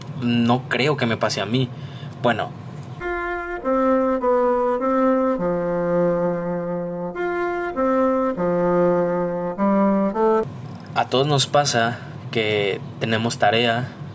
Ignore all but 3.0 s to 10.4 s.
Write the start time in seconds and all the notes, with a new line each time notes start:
3.00 F4
3.63 C4
4.20 B3
4.79 C4
5.38 F3
7.14 F4
7.74 C4
8.36 F3
9.56 G3
10.13 A3